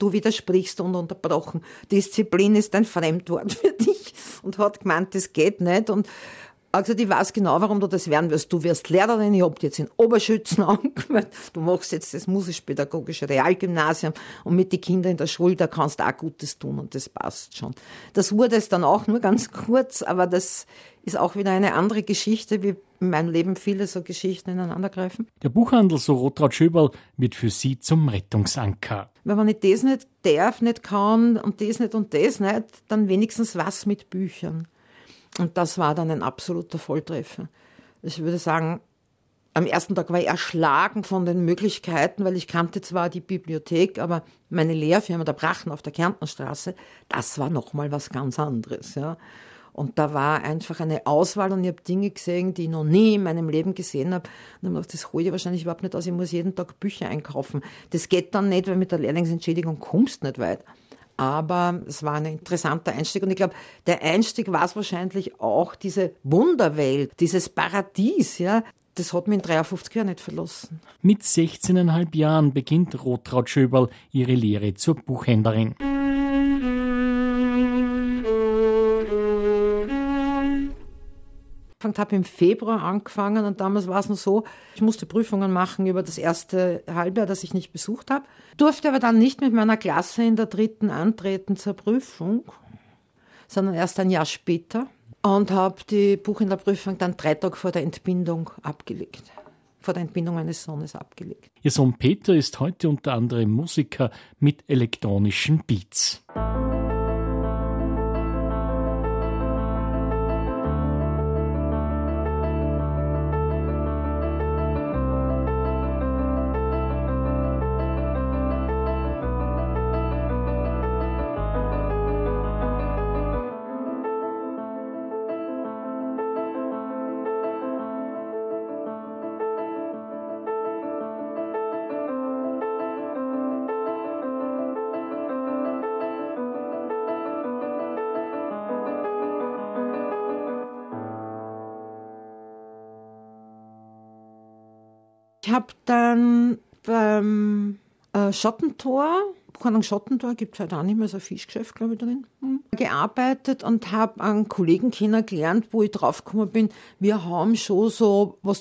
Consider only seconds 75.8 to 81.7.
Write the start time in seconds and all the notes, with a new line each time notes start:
75.80 C#4
76.60 B3
78.24 A3
79.07 G#3
79.88 C#4